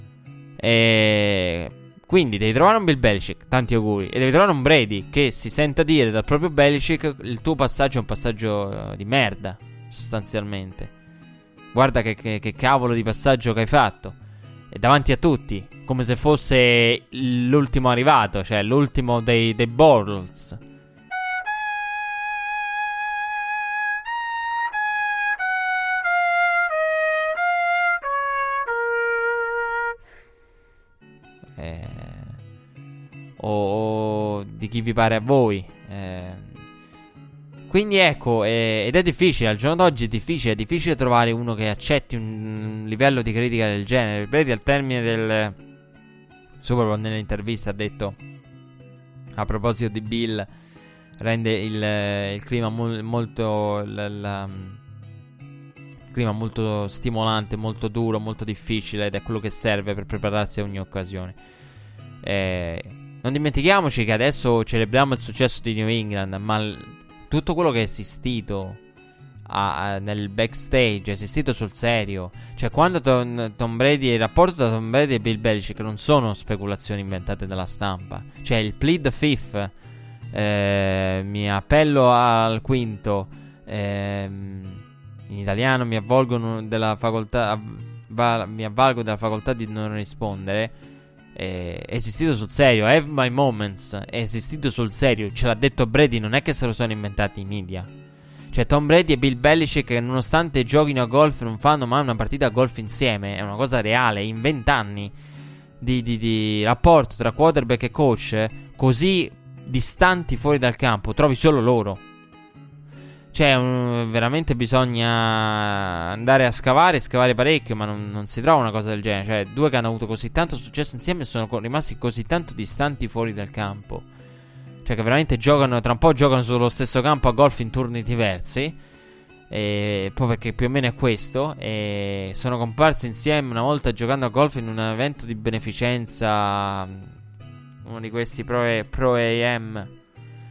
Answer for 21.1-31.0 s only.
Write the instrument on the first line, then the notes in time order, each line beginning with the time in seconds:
trumpet
21.10 F#5
21.44 G#5
24.04 A#5
24.72 G#5
25.38 F#5
26.03 F5
26.69 D#5
27.36 F5
28.02 C#5
28.66 A#4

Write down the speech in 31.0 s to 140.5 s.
Eh, o, o, di chi vi pare a voi. Eh, quindi ecco, eh, ed è difficile, al giorno d'oggi è difficile, è difficile trovare uno che accetti un livello di critica del genere. Vedi, al termine del Super Bowl nell'intervista ha detto, a proposito di Bill, rende il, il clima mo- molto... La, la, il clima molto stimolante, molto duro, molto difficile ed è quello che serve per prepararsi a ogni occasione. Eh, non dimentichiamoci che adesso celebriamo il successo di New England, ma tutto quello che è esistito a, a, nel backstage, è esistito sul serio. Cioè, quando Tom, Tom, Brady, il rapporto tra Tom Brady e Bill Belichick non sono speculazioni inventate dalla stampa. Cioè, il plead fifth, eh, mi appello al quinto, eh, in italiano mi avvolgono della facoltà, mi avvalgo della facoltà di non rispondere è esistito sul serio. Have My Moments è esistito sul serio. Ce l'ha detto Brady, non è che se lo sono inventati i media. Cioè, Tom Brady e Bill Belichick, nonostante giochino a golf, non fanno mai una partita a golf insieme. È una cosa reale. In vent'anni di, di, di rapporto tra quarterback e coach, così distanti fuori dal campo, trovi solo loro. Cioè, un, veramente bisogna andare a scavare, scavare parecchio, ma non, non, si trova una cosa del genere. Cioè, due che hanno avuto così tanto successo insieme e sono rimasti così tanto distanti fuori dal campo. Cioè, che veramente giocano, tra un po' giocano sullo stesso campo a golf in turni diversi. E poi perché più o meno è questo. E sono comparsi insieme una volta giocando a golf in un evento di beneficenza. Uno di questi pro, pro AM.